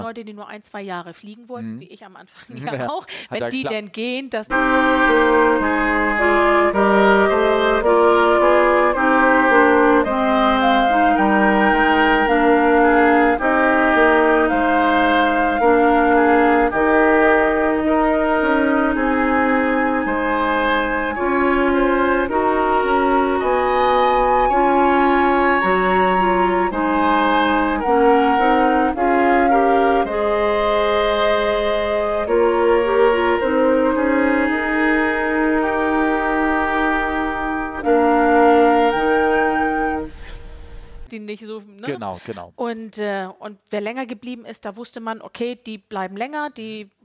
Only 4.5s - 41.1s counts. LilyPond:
<<
  \new Staff \with { instrumentName = "flute" } { \time 4/4 \tempo 4 = 54 c''4. d''8 dis''4 d''4 | c''4 dis''8 f''8 g''4 f''4 | dis''4 f''2 dis''4~ | dis''4 gis''2. |
ais''4 gis''2 ais''4 | gis''4 fis''4 f''4 dis''4~ | dis''4 cis''4 c''4 ais'4~ | ais'2 f''4 g''4 | }
  \new Staff \with { instrumentName = "oboe" } { \time 4/4 g'4 gis'4 ais'8 c''8 ais'8 gis'8 | g'4 c''4 ais'4. gis'8 | g'4 c''4 ais'8 gis'8 g'4 | ais'4 gis'4 c''4 cis''8 c''8 |
ais'4 dis''4 cis''2 | c''4 ais'4 gis'8 ais'8 c''4~ | c''4 ais'4. gis'4. | g'2 ais'2 | }
  \new Staff \with { instrumentName = "clarinet" } { \time 4/4 dis'4. f'8 g'4 f'4 | dis'8 d'8 c'8. dis'4~ dis'16 d'4 | dis'2 d'4 dis'4~ | dis'2. f'4 |
fis'2 f'4 fis'8 f'8 | dis'4 cis'8 dis'8 f'8 g'8 gis'4~ | gis'4 f'8 g'16 f'16 dis'2~ | dis'2 d'4 dis'4 | }
  \new Staff \with { instrumentName = "bassoon" } { \time 4/4 c'8 ais8 gis4 g8 a8 ais8 b8 | c'8 ais8 gis4 g8 gis8 ais4 | c'8 ais8 gis4 ais4 dis4 | dis'8 cis'8 c'4 gis4 cis'4 |
dis'8 cis'8 b4 cis'4 fis4 | gis4 ais8 c'8 cis'4 gis4~ | gis4 ais4 c'8 cis'8 dis'4~ | dis'2 ais4 dis4 | }
>>